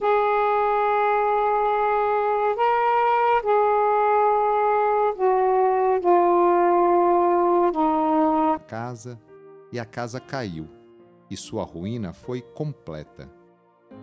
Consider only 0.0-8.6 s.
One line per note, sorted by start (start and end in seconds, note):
0.00 2.56 G#4
2.56 3.41 A#4
3.42 5.14 G#4
5.15 6.00 F#4
6.00 7.71 F4
7.71 8.57 D#4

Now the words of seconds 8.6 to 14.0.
a casa, e a casa caiu, e sua ruína foi completa.